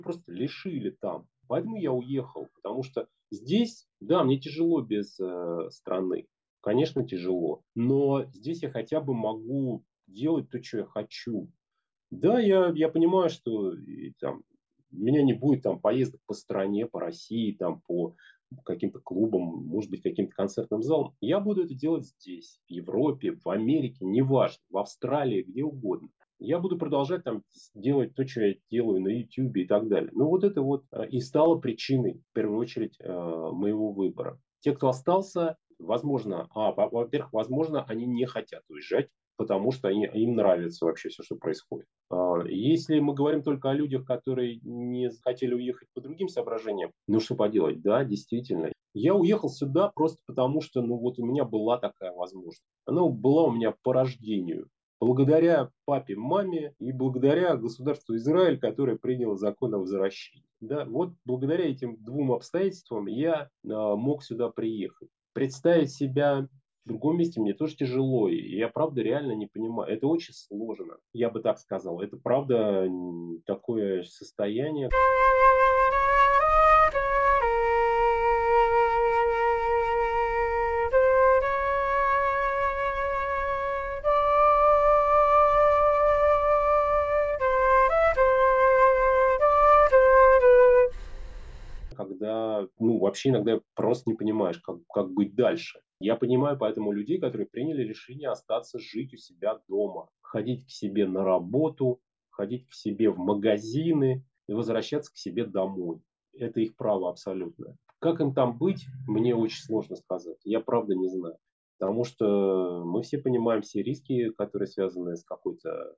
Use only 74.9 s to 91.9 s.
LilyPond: \new Staff \with { instrumentName = "flute" } { \time 4/4 \tempo 4 = 120 c''2 cis''4 dis''4 | cis''4 ais'2.~ | ais'1 | c''4 cis''2.~ |
cis''2~ cis''16 d''4.~ d''16~ | d''1~ | d''4 c''4 e''8 c''4.~ | c''4 d''4 c''4 b'4 | }